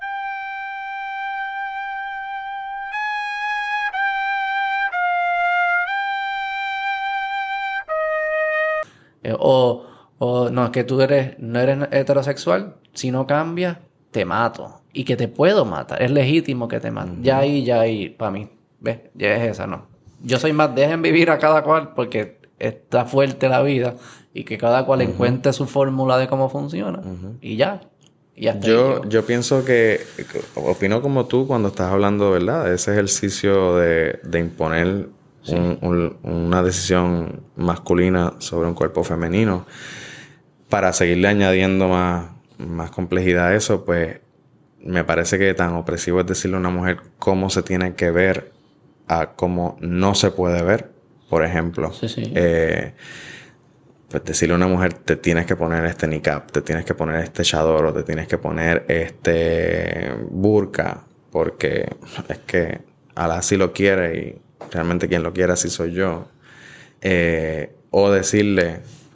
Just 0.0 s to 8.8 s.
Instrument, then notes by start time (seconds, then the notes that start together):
trumpet
0.00 G5
2.92 G#5
3.92 G5
4.91 F5
5.86 G5
7.88 D#5